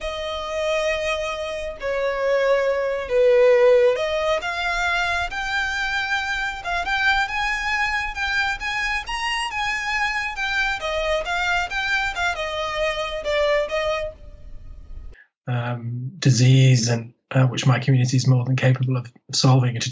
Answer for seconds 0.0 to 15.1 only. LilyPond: \new Staff \with { instrumentName = "violin" } { \time 4/4 \tempo 4 = 136 dis''1 | cis''2. b'4~ | b'4 dis''4 f''2 | g''2. f''8 g''8~ |
g''8 gis''2 g''4 gis''8~ | gis''8 ais''4 gis''2 g''8~ | g''8 dis''4 f''4 g''4 f''8 | dis''2 d''4 dis''4 | }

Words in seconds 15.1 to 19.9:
um, disease and uh, which my community is more than capable of solving and to